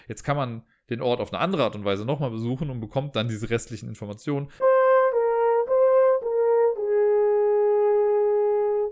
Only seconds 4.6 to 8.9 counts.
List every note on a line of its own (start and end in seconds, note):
4.60 5.12 C5
5.12 5.66 A#4
5.67 6.21 C5
6.22 6.76 A#4
6.76 8.92 G#4